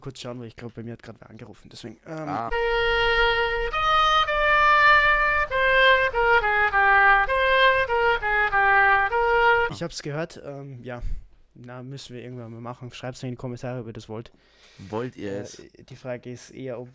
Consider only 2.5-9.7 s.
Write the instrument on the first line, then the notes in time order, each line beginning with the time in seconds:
oboe
2.51 A#4
3.72 D#5
4.26 D5
5.50 C5
6.13 A#4
6.41 G#4
6.71 G4
7.27 C5
7.88 A#4
8.21 G#4
8.51 G4
9.10 A#4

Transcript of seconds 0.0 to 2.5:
kurz schauen, weil ich glaube, bei mir hat gerade wer angerufen. Deswegen, ähm, Ah.